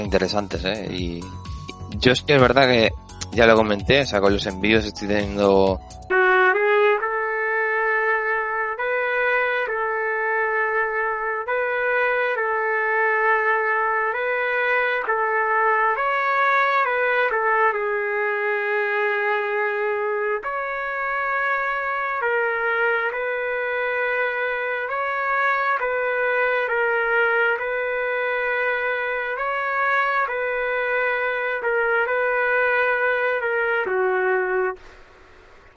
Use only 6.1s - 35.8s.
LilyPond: \new Staff \with { instrumentName = "trumpet" } { \time 4/4 \tempo 4 = 67 fis'8 gis'8 a'2 b'4 | a'2 b'4 a'4~ | a'4 b'4 a'4 cis''4 | b'8 a'8 gis'2. |
cis''2 ais'4 b'4~ | b'4 cis''4 b'4 ais'4 | b'2 cis''4 b'4~ | b'8 ais'8 b'4. ais'8 fis'4 | }